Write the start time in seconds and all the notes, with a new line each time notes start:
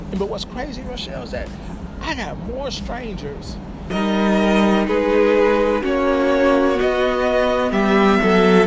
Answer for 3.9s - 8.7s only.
3.90 G3 D#4 A#4 D#5
4.87 G#3 G#4 B4
5.81 A#3 C#4 F#4 C#5
6.74 B3 D#5
6.81 B3
7.71 G3 G4 E5
8.22 F#3 A4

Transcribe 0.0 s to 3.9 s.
And, but what's crazy, Rochelle, is that I got more strangers